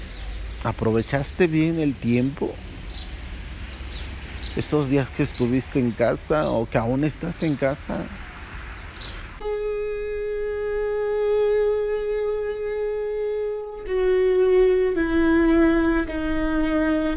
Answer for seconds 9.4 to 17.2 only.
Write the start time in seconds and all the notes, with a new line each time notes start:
9.41 G#4
13.86 F#4
14.96 E4
16.07 D#4